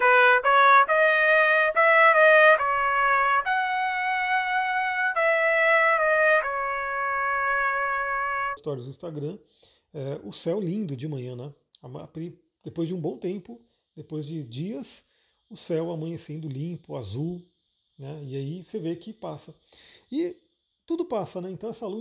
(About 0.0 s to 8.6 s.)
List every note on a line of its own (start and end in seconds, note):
0.00 0.42 B4
0.43 0.86 C#5
0.88 1.73 D#5
1.75 2.14 E5
2.14 2.56 D#5
2.58 3.44 C#5
3.45 5.15 F#5
5.15 5.98 E5
5.98 6.41 D#5
6.42 8.57 C#5